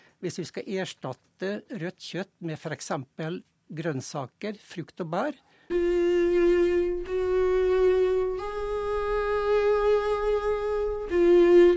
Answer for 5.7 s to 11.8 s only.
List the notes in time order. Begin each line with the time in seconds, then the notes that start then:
5.70 F4
7.06 F#4
8.38 G#4
11.10 F4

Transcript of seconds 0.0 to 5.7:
Hvis vi skal erstatte rødt kjøtt med f.eks. grønnsaker, frukt og bær,